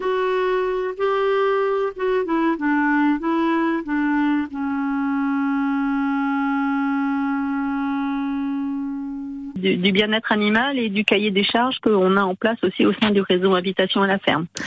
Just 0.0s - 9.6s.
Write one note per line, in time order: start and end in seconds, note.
0.00 0.94 F#4
0.97 1.92 G4
1.96 2.24 F#4
2.24 2.56 E4
2.57 3.19 D4
3.19 3.83 E4
3.83 4.47 D4
4.50 9.56 C#4